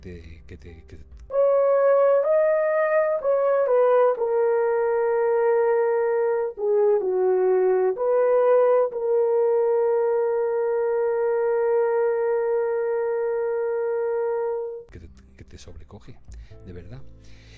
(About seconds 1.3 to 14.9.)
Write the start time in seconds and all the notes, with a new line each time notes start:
1.30 C#5
2.24 D#5
3.21 C#5
3.67 B4
4.17 A#4
6.57 G#4
7.00 F#4
7.96 B4
8.91 A#4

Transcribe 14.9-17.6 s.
que te sobrecoge, de verdad.